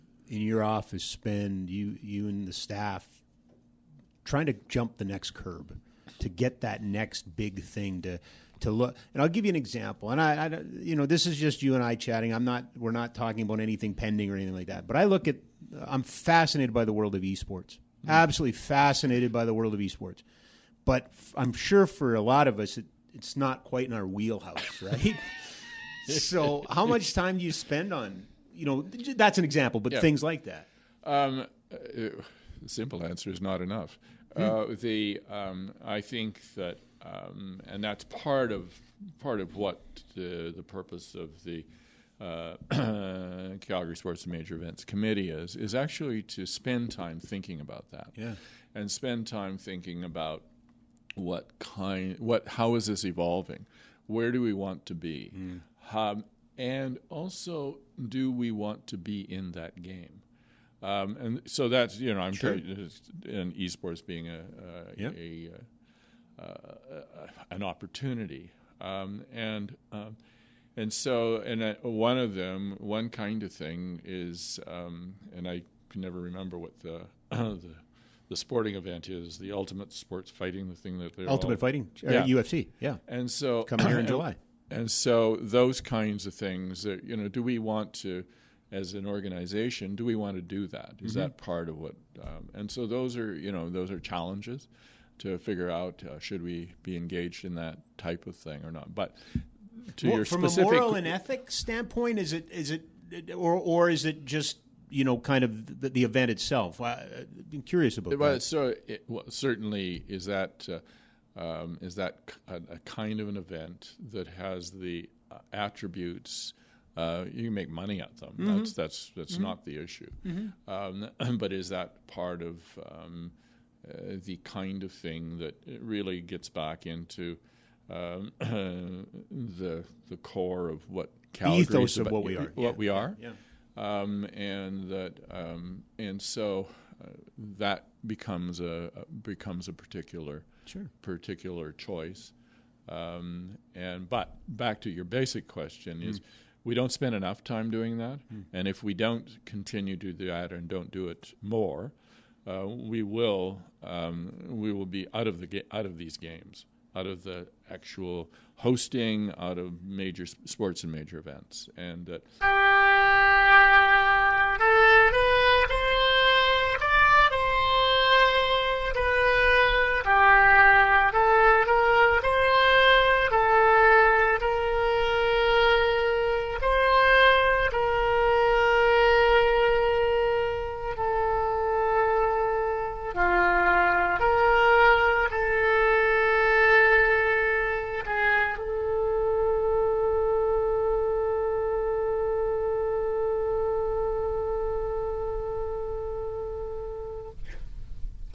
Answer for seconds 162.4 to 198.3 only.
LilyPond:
\new Staff \with { instrumentName = "oboe" } { \time 4/4 \tempo 4 = 55 g'2 a'8 b'8 c''4 | d''8 c''4. b'4 g'4 | a'8 ais'8 c''4 a'4 ais'4~ | ais'4 c''4 ais'2~ |
ais'4 a'2 f'4 | ais'4 a'2~ a'8 gis'8 | a'1~ | a'1 | }